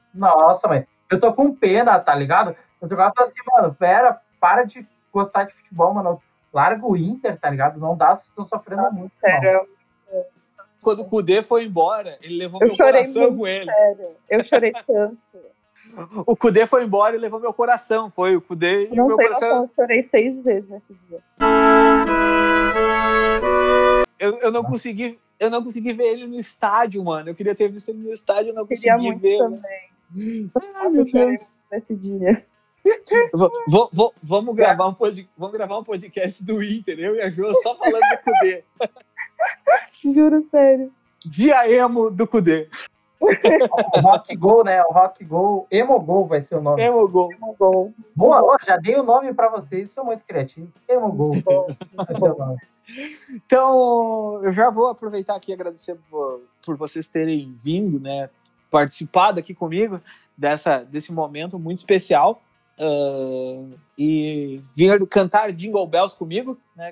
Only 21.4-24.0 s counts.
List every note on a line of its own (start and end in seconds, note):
21.40 22.06 A3
21.40 22.03 C#4
21.40 22.07 E4
21.40 22.04 A4
22.03 22.72 G#3
22.03 22.70 E4
22.03 22.74 B4
22.03 23.38 E5
22.73 23.40 A3
22.73 23.40 A4
22.73 23.41 C#5
23.40 24.04 B3
23.40 24.04 F#4
23.40 24.04 B4
23.40 24.04 D5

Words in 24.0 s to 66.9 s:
Eu, eu não consegui. Eu não consegui ver ele no estádio, mano. Eu queria ter visto ele no estádio, eu não consegui ver. Também. Ai, meu Deus. Nesse dia vou, vou, vou, vamos, gravar um pod, vamos gravar um podcast do Inter, eu e a Jo só falando do Cudê. Juro sério. Dia emo do Cudê. o Rock Go, né? O Rock Go, Emo Go vai ser o nome. Emo Go. Emo Go. Boa, ó, já dei o nome para vocês, sou muito criativo. Emo Go. vai ser o nome. Então, eu já vou aproveitar aqui e agradecer por, por vocês terem vindo, né? Participado aqui comigo dessa, desse momento muito especial. Uh, e vir cantar Jingle Bells comigo, né?